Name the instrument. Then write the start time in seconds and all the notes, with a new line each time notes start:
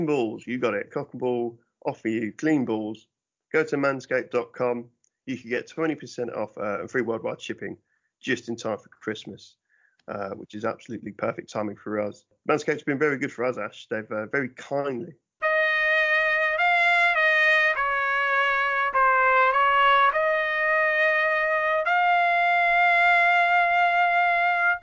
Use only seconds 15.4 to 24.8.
trumpet
15.42 D#5
16.58 F5
17.15 D#5
17.75 C#5
18.93 C5
19.52 C#5
20.12 D#5
21.85 F5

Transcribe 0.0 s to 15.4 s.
balls. You got it. Cock and ball offer you clean balls go to manscaped.com. You can get 20% off uh, and free worldwide shipping just in time for Christmas, uh, which is absolutely perfect timing for us. Manscaped's been very good for us, Ash. They've uh, very kindly